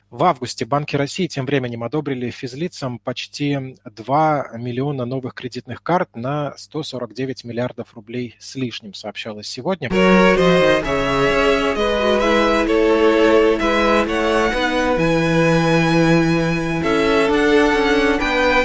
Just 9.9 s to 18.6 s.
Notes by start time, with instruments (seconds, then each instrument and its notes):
9.90 cello F#3, viola F#4, violin A#4 C#5
10.35 cello F3, violin C5 D#5
10.59 cello D#3
10.82 cello C#3, viola G#4, violin C#5 E5
11.30 cello C#4
11.74 cello G#3, violin B4 D#5
11.98 viola F#4
12.19 viola E4, violin E5
12.66 cello A3, violin A4 C#5
13.58 cello G#3, violin B4 E5
14.05 cello A3, violin C#5 F#5
14.51 cello B3, viola D#4, violin B4
14.96 cello E3, viola E4, violin G#5
16.81 cello C#4, violin A4 E5
17.26 viola D4, cello D4
17.32 violin F#5
17.73 cello C#4
18.18 cello B3, violin B4 G5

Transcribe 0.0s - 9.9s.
В августе банки России тем временем одобрили физлицам почти 2 миллиона миллиона новых кредитных карт на 149 миллиардов рублей с лишним, сообщалось сегодня.